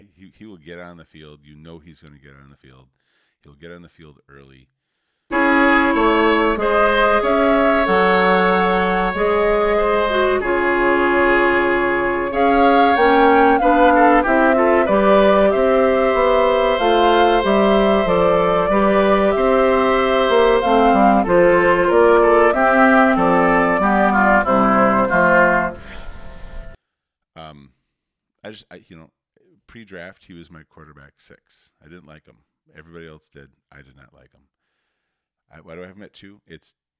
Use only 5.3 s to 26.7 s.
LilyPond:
<<
  \new Staff \with { instrumentName = "flute" } { \time 4/4 \tempo 4 = 94 cis''2 dis''4 e''4 | fis''2 dis''2 | cis''2. f''4 | g''4 f''4 e''4 d''4 |
e''2 f''4 e''4 | d''2 e''2 | f''4 c''4 d''4 e''4 | d''2 c''2 | }
  \new Staff \with { instrumentName = "oboe" } { \time 4/4 gis'4 cis''4 c''4 cis''4~ | cis''2. c''4 | gis'2. cis''4~ | cis''4 b'8 a'8 g'8 a'8 b'4 |
c''1~ | c''4 b'4 c''2~ | c''4 a'4 ais'8 a'8 g'4 | a'4 g'8 f'8 e'4 f'4 | }
  \new Staff \with { instrumentName = "clarinet" } { \time 4/4 e'2 gis'2 | a'2 gis'4. fis'8 | f'2. gis'4 | cis'4 d'4 e'8 f'8 g'4~ |
g'2 f'4 g'4 | a'4 g'2. | c'4 f'2 c'4~ | c'4 b4 g4 a4 | }
  \new Staff \with { instrumentName = "bassoon" } { \time 4/4 cis'4 a4 gis4 cis'4 | fis2 gis2 | cis2. cis'4 | ais4 b4 c'4 g4 |
c'4 b4 a4 g4 | f4 g4 c'4. ais8 | a8 g8 f4 ais4 c'4 | f4 g4 c4 f4 | }
>>